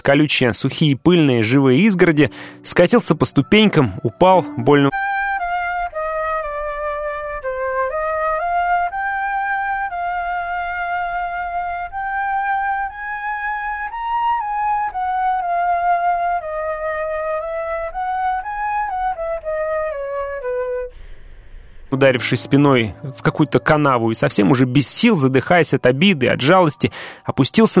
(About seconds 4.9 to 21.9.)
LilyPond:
\new Staff \with { instrumentName = "flute" } { \time 4/4 \tempo 4 = 120 g''4 f''4 dis''4 d''4~ | d''4 c''4 dis''4 f''4 | g''2 f''2~ | f''2 g''2 |
gis''2 ais''4 gis''4 | fis''4 f''2 dis''4~ | dis''4 e''4 fis''4 gis''4 | fis''8 e''8 dis''4 cis''4 b'4 | }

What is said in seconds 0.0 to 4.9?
колючие, сухие, пыльные, живые изгороди, скатился по ступенькам, упал, больно